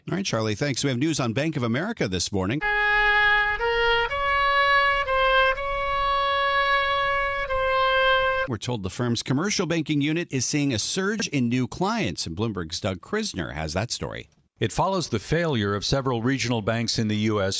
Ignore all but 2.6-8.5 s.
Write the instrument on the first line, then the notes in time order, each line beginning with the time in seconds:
oboe
2.61 G#4
3.59 A#4
4.09 C#5
5.05 C5
5.55 C#5
7.48 C5